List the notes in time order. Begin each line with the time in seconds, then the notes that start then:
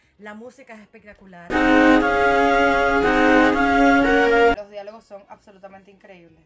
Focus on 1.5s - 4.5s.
1.50 C4 D#4 G#4 F#5
2.00 C#4 F5
3.02 C4 D#4 F#5
3.53 C#4 F5
4.03 A#3 A#4 F#5
4.30 F5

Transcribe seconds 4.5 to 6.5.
Los diálogos son absolutamente increíbles.